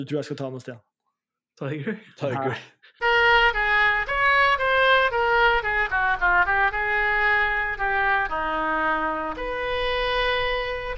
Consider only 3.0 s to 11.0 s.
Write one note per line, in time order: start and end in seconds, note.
3.01 3.53 A#4
3.53 4.06 G#4
4.07 4.58 C#5
4.58 5.11 C5
5.11 5.62 A#4
5.62 5.89 G#4
5.90 6.17 F#4
6.20 6.45 F4
6.45 6.71 G4
6.71 7.78 G#4
7.78 8.29 G4
8.29 9.35 D#4
9.36 10.96 B4